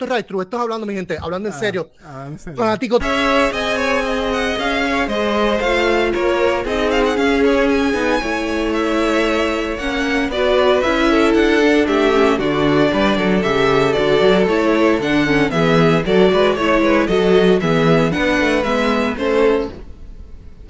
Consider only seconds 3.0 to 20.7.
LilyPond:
<<
  \new Staff \with { instrumentName = "violin" } { \time 4/4 \tempo 4 = 115 e''4 gis''4. fis''8 f''4 | dis''4 f''4 cis''4 dis''8 f''16 fis''16 | f''8 cis''8 gis''2 e''4~ | e''4 fis''4 d''4 e''4 |
fis''4 e''4 d''2 | e''4 d''4 cis''4 fis''4 | e''4 d''4 cis''4 dis''4 | e''4 fis''4 e''4 c''4 | }
  \new Staff \with { instrumentName = "violin" } { \time 4/4 cis''4 dis''8 cis''8 dis''4. cis''8 | c''2 ais'4 gis'4~ | gis'2 cis''2~ | cis''2 b'4. a'8~ |
a'4 g'4 fis'4 b'8 a'8~ | a'1 | gis'4 a'8 b'8 cis''8 b'8 a'4 | gis'4 b'2 a'4 | }
  \new Staff \with { instrumentName = "viola" } { \time 4/4 gis'1~ | gis'4 f'2 dis'4 | cis'4. dis'8 e'2~ | e'4 cis'4 fis'4 e'4~ |
e'8 d'4 cis'8 d'2 | g'4 fis'4 e'4 d'8 cis'8 | b4 fis'4 e'4 fis'4 | b4 d'4 b4 cis'4 | }
  \new Staff \with { instrumentName = "cello" } { \time 4/4 cis'4 c'2 cis'4 | gis4 a4 ais4 c'4 | cis'4. b8 a2~ | a4 ais4 b4 cis'4 |
d'4 a4 d4 g8 fis8 | cis4 d8 fis8 a4 d4 | e4 fis8 gis8 a8 gis8 fis4 | e4 b8 a8 gis4 a4 | }
>>